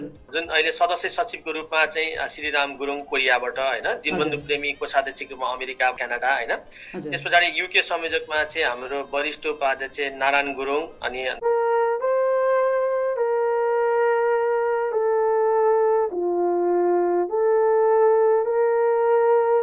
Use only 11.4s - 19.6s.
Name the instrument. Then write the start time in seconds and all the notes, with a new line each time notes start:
horn
11.41 A#4
12.00 C5
13.16 A#4
14.91 A4
16.11 F4
17.29 A4
18.45 A#4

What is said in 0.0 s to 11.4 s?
जुन अहिले सदस्य सचिवको रूपमा चाहिँ श्रीराम गुरुङ कोरियाबाट होइन? दिनबन्धु प्रेमी कोषाध्यक्षको रूपमा अमेरिका क्यानाडा होइन? त्यस पछाडि युके संयोजकमा चाहिँ हाम्रो वरिष्ठ उपाध्यक्ष नारायण गुरुङ अनि